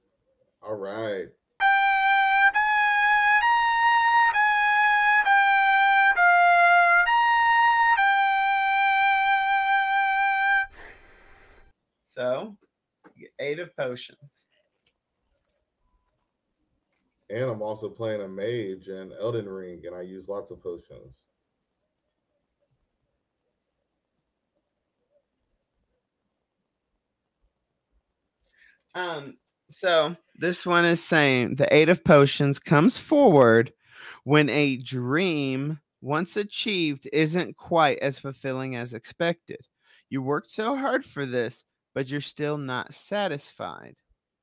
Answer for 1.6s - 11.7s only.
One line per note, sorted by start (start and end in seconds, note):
1.60 2.51 G5
2.53 3.41 G#5
3.41 4.32 A#5
4.33 5.24 G#5
5.24 6.15 G5
6.15 7.05 F5
7.05 7.96 A#5
7.96 10.69 G5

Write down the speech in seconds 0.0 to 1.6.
All right.